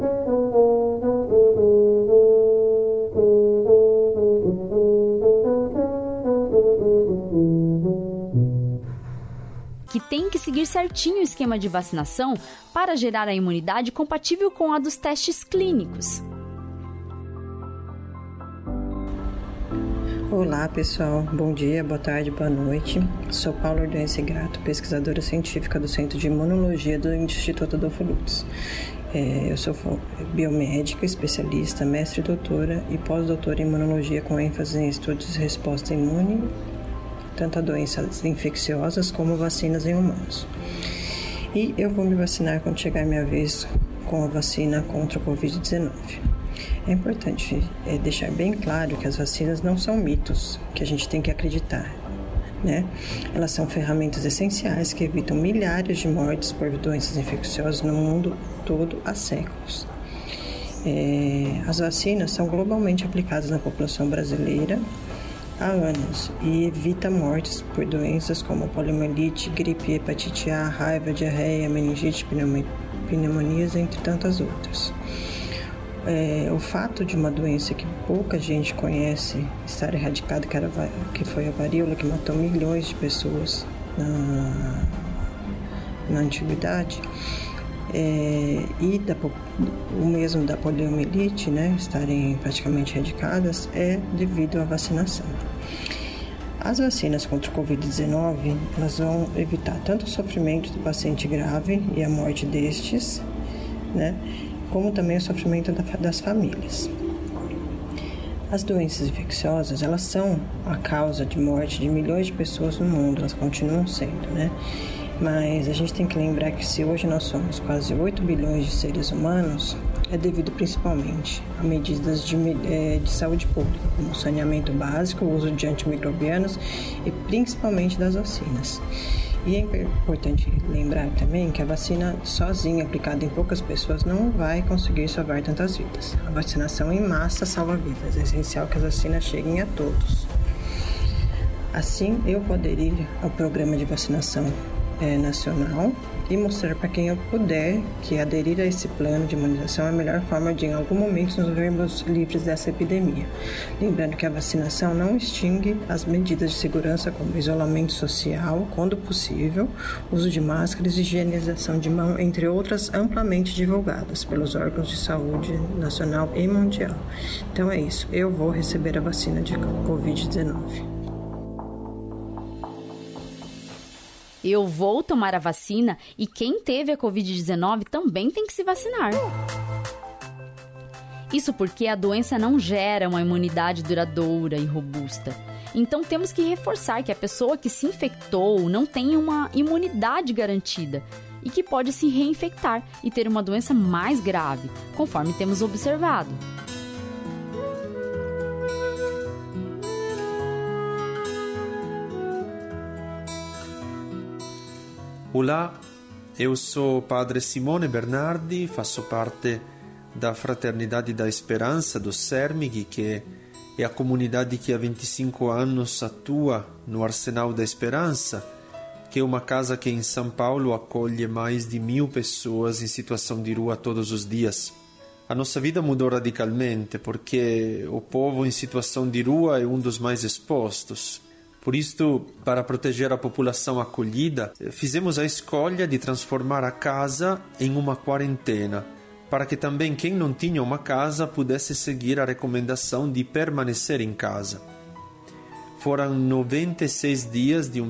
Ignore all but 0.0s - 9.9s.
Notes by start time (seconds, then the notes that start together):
0.00 C#4
0.26 B3
0.51 A#3
1.01 B3
1.29 A3
1.55 G#3
2.07 A3
3.14 G#3
3.65 A3
4.15 G#3
4.44 F#3
4.70 G#3
5.21 A3
5.44 B3
5.74 C#4
6.24 B3
6.51 A3
6.79 G#3
7.07 F#3
7.31 E3
7.83 F#3
8.33 B2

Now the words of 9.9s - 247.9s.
que tem que seguir certinho o esquema de vacinação para gerar a imunidade compatível com a dos testes clínicos. Olá pessoal, bom dia, boa tarde, boa noite. Sou Paula Ordense Gato, pesquisadora científica do Centro de Imunologia do Instituto do Lutz. É, eu sou biomédica, especialista, mestre doutora e pós-doutora em imunologia com ênfase em estudos de resposta imune tanto a doenças infecciosas como vacinas em humanos. E eu vou me vacinar quando chegar a minha vez com a vacina contra o Covid-19. É importante é, deixar bem claro que as vacinas não são mitos que a gente tem que acreditar. Né? Elas são ferramentas essenciais que evitam milhares de mortes por doenças infecciosas no mundo todo há séculos. É, as vacinas são globalmente aplicadas na população brasileira há anos e evita mortes por doenças como poliomielite, gripe, hepatite A, raiva, diarreia, meningite, pneumonias, entre tantas outras. É, o fato de uma doença que pouca gente conhece estar erradicada, que, era, que foi a varíola, que matou milhões de pessoas na, na antiguidade, é, e da, o mesmo da poliomielite, né, estarem praticamente erradicadas, é devido à vacinação. As vacinas contra o Covid-19 elas vão evitar tanto o sofrimento do paciente grave e a morte destes, né, como também o sofrimento das famílias. As doenças infecciosas, elas são a causa de morte de milhões de pessoas no mundo, elas continuam sendo, né? Mas a gente tem que lembrar que se hoje nós somos quase 8 bilhões de seres humanos, é devido principalmente a medidas de, é, de saúde pública, como saneamento básico, o uso de antimicrobianos e principalmente das vacinas. E é importante lembrar também que a vacina sozinha, aplicada em poucas pessoas, não vai conseguir salvar tantas vidas. A vacinação em massa salva vidas. É essencial que as vacinas cheguem a todos. Assim, eu vou aderir ao programa de vacinação é, nacional e mostrar para quem eu puder que aderir a esse plano de imunização é a melhor forma de, em algum momento, nos vermos livres dessa epidemia. Lembrando que a vacinação não extingue as medidas de segurança, como isolamento social, quando possível, uso de máscaras e higienização de mão, entre outras amplamente divulgadas pelos órgãos de saúde nacional e mundial. Então é isso, eu vou receber a vacina de Covid-19. Eu vou tomar a vacina e quem teve a Covid-19 também tem que se vacinar. Isso porque a doença não gera uma imunidade duradoura e robusta. Então temos que reforçar que a pessoa que se infectou não tem uma imunidade garantida e que pode se reinfectar e ter uma doença mais grave, conforme temos observado. Olá, eu sou o Padre Simone Bernardi, faço parte da Fraternidade da Esperança do CERMIG, que é a comunidade que há 25 anos atua no Arsenal da Esperança, que é uma casa que em São Paulo acolhe mais de mil pessoas em situação de rua todos os dias. A nossa vida mudou radicalmente porque o povo em situação de rua é um dos mais expostos. Por isto, para proteger a população acolhida, fizemos a escolha de transformar a casa em uma quarentena, para que também quem não tinha uma casa pudesse seguir a recomendação de permanecer em casa. Foram 96 dias de um